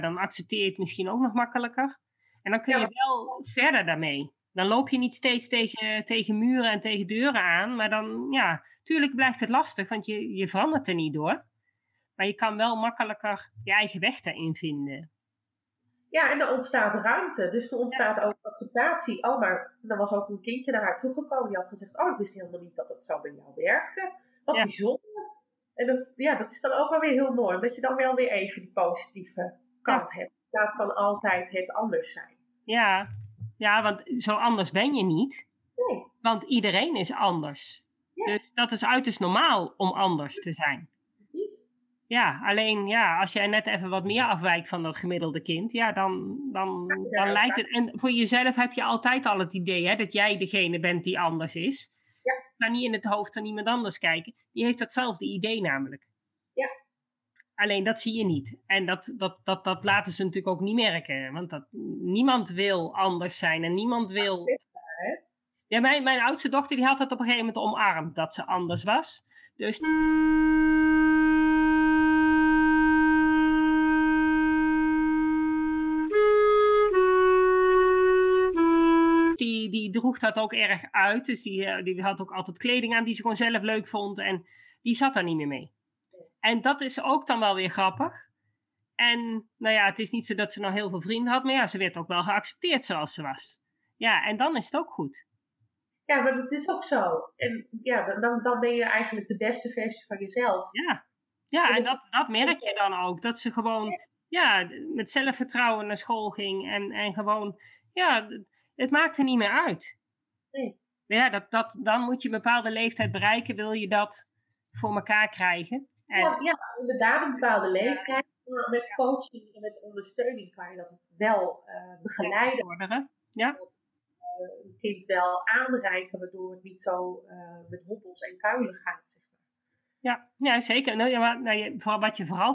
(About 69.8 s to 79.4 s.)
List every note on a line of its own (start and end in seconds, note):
69.80 76.08 D#4
76.10 76.91 G#4
76.91 78.53 F#4
78.53 79.34 E4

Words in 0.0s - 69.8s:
dan accepteer je het misschien ook nog makkelijker. En dan kun je wel verder daarmee. Dan loop je niet steeds tegen, tegen muren en tegen deuren aan. Maar dan, ja, tuurlijk blijft het lastig, want je, je verandert er niet door. Maar je kan wel makkelijker je eigen weg daarin vinden. Ja, en er ontstaat ruimte. Dus er ontstaat ook acceptatie. Oh, maar er was ook een kindje naar haar toegekomen. Die had gezegd, oh, ik wist helemaal niet dat het zo bij jou werkte. Wat bijzonder. En dat, ja, dat is dan ook wel weer heel mooi. Omdat je dan wel weer even die positieve kant hebt. In plaats van altijd het anders zijn. Ja. ja, want zo anders ben je niet. Nee. Want iedereen is anders. Dus dat is uiterst normaal om anders te zijn. Ja, alleen ja, als jij net even wat meer afwijkt van dat gemiddelde kind, ja, dan, dan, dan lijkt het. En voor jezelf heb je altijd al het idee hè, dat jij degene bent die anders is. Ja. Maar niet in het hoofd van iemand anders kijken. Die heeft datzelfde idee namelijk. Ja. Alleen dat zie je niet. En dat, dat, dat, dat laten ze natuurlijk ook niet merken. Want dat, niemand wil anders zijn en niemand wil Ja, mijn, mijn oudste dochter die had het op een gegeven moment omarmd dat ze anders was. Dus